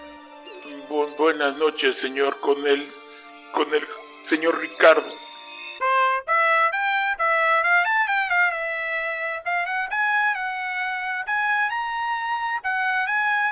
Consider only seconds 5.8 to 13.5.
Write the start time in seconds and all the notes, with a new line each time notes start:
5.80 C5
6.27 E5
6.72 G5
7.18 E5
7.63 F5
7.84 A5
8.07 G5
8.30 F5
8.51 E5
9.45 F5
9.66 F#5
9.90 G#5
10.35 F#5
11.26 G#5
11.69 A#5
12.63 F#5
13.06 G#5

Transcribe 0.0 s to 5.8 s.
buenas noches, señor, con el, con el señor Ricardo.